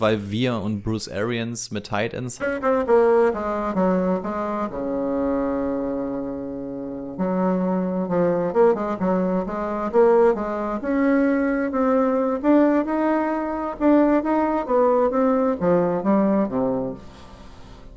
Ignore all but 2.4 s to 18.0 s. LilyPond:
\new Staff \with { instrumentName = "bassoon" } { \time 4/4 \tempo 4 = 132 cis'8 c'8 ais4 gis4 fis4 | gis4 cis2.~ | cis2~ cis8 fis4.~ | fis8 f4 ais8 gis8 fis4 gis8~ |
gis8 ais4 gis4 cis'4.~ | cis'8 c'4. d'4 dis'4~ | dis'4 d'4 dis'4 b4 | c'4 f4 g4 c4 | }